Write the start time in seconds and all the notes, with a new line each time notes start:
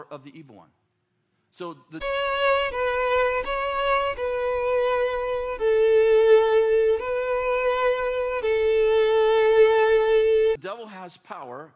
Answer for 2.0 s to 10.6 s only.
2.00 C#5
2.71 B4
3.44 C#5
4.17 B4
5.58 A4
6.99 B4
8.42 A4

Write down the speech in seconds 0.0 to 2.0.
of the evil one. So the